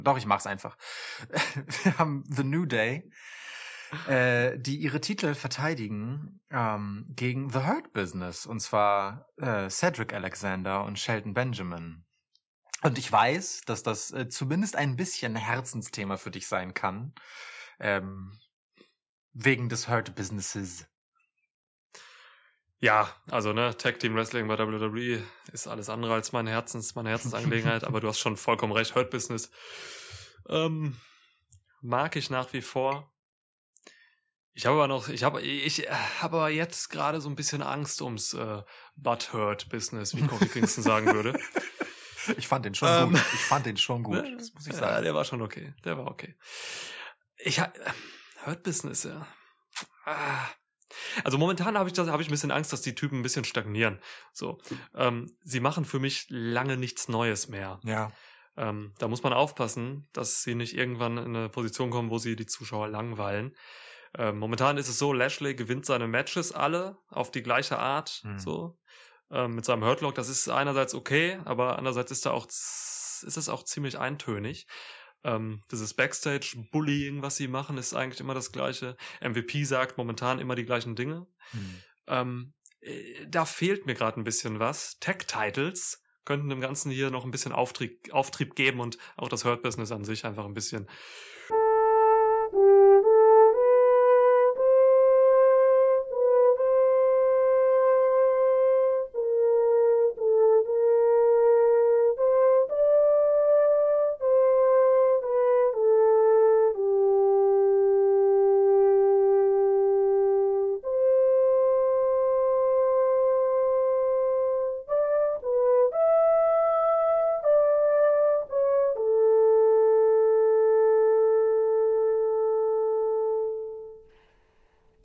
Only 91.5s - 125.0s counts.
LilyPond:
\new Staff \with { instrumentName = "horn" } { \time 4/4 \tempo 4 = 59 a'4 g'8 a'8 b'4 c''4~ | c''8 b'8 c''2~ c''8 ais'8~ | ais'8 a'8 ais'4. c''8 d''4~ | d''8 c''4 b'8 a'4 g'4~ |
g'2. c''4~ | c''2. d''8 b'8 | e''4. d''4 cis''8 a'4~ | a'1 | }